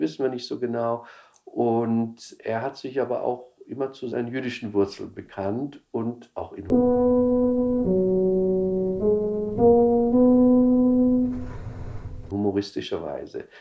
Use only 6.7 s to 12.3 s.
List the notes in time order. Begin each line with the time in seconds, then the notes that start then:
6.70 B3
7.84 F#3
8.99 G#3
9.57 A#3
10.11 B3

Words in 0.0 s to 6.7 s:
wissen wir nicht so genau. Und er hat sich aber auch immer zu seinen jüdischen Wurzeln bekannt und auch in